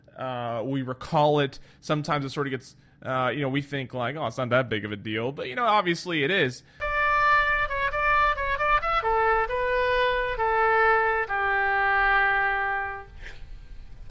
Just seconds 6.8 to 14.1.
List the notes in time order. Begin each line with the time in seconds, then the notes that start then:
6.80 D5
7.69 C#5
7.91 D5
8.36 C#5
8.58 D5
8.81 E5
9.02 A4
9.48 B4
10.37 A4
11.28 G4